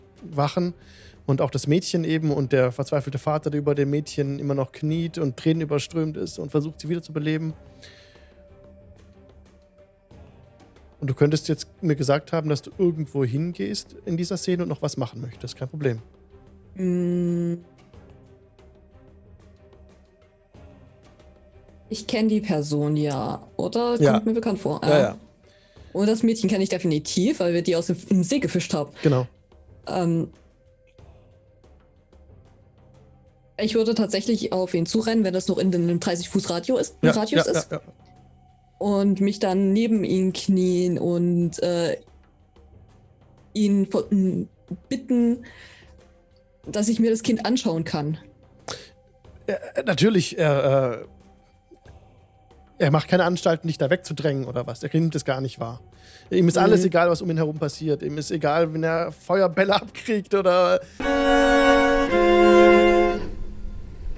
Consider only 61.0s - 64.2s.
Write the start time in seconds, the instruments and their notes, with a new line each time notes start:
61.00 cello A#3, viola C#4, violin C#5 F#5
62.09 cello G#3, viola F4, violin C5 F5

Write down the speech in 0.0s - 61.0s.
wachen. Und auch das Mädchen eben und der verzweifelte Vater, der über dem Mädchen immer noch kniet und Tränen überströmt ist und versucht, sie wieder zu beleben. Und du könntest jetzt mir gesagt haben, dass du irgendwo hingehst in dieser Szene und noch was machen möchtest. Kein Problem. Mm. Ich kenne die Person ja, oder? Ja. Kommt mir bekannt vor. Ja, ja, Und das Mädchen kenne ich definitiv, weil wir die aus dem See gefischt haben. genau. Ähm, ich würde tatsächlich auf ihn zurennen, wenn das noch in einem 30 Fuß Radio ist, Ja, Radius ja, ist. ja, ja. Und mich dann neben ihn knien und äh, ihn von- bitten, dass ich mir das Kind anschauen kann. Äh, natürlich, er, äh, er macht keine Anstalten, dich da wegzudrängen oder was. Er nimmt es gar nicht wahr. Ihm ist Mhm. alles egal, was um ihn herum passiert. Ihm ist egal, wenn er Feuerbälle abkriegt oder